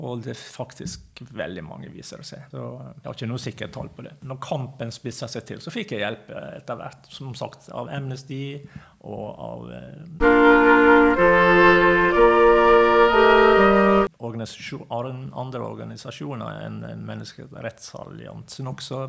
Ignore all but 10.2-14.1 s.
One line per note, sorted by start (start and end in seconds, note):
10.20 11.16 A#3
10.20 11.16 D4
10.20 11.17 F4
10.20 11.15 A#4
11.15 12.14 F3
11.15 13.10 F4
11.15 12.14 A4
11.15 12.11 C5
12.11 13.10 A#3
12.11 14.07 A#4
12.11 13.07 D5
13.07 13.56 A3
13.07 14.07 G4
13.07 14.04 D#5
13.56 14.04 G3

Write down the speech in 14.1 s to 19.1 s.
organisasjon, andre organisasjoner enn Menneskerettsalliansen også.